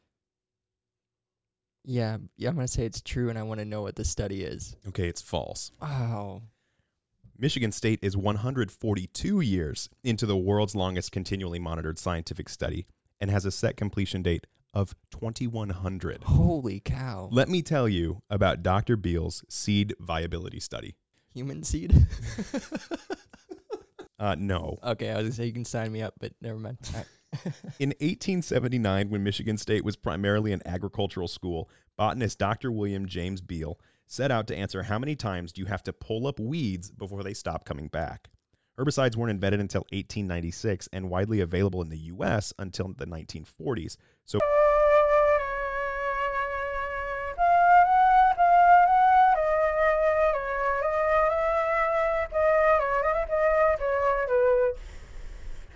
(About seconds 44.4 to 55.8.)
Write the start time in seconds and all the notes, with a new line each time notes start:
44.40 D5
45.38 C#5
47.37 F5
47.84 F#5
48.36 F5
48.85 F#5
49.35 D#5
50.32 C#5
50.81 D#5
51.29 E5
52.31 D#5
52.79 C#5
53.02 D#5
53.13 E5
53.28 D#5
53.79 C#5
54.27 B4